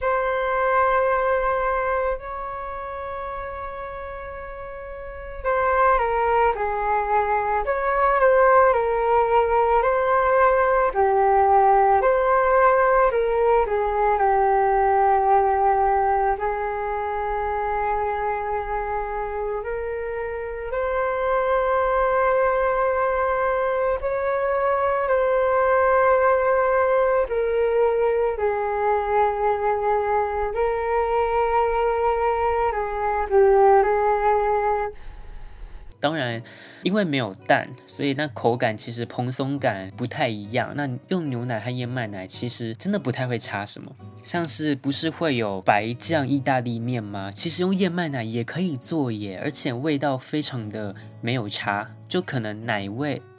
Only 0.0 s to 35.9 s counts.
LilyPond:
\new Staff \with { instrumentName = "flute" } { \time 4/4 \tempo 4 = 55 c''2 cis''2~ | cis''4 c''8 ais'8 gis'4 cis''8 c''8 | ais'4 c''4 g'4 c''4 | ais'8 gis'8 g'2 gis'4~ |
gis'2 ais'4 c''4~ | c''2 cis''4 c''4~ | c''4 ais'4 gis'2 | ais'2 gis'8 g'8 gis'4 | }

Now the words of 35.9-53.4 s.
当然，因为没有蛋，所以那口感其实蓬松感不太一样。那用牛奶和燕麦奶其实真的不太会差什么。像是不是会有白酱意大利面吗？其实用燕麦奶也可以做耶，而且味道非常的没有差，就可能奶味，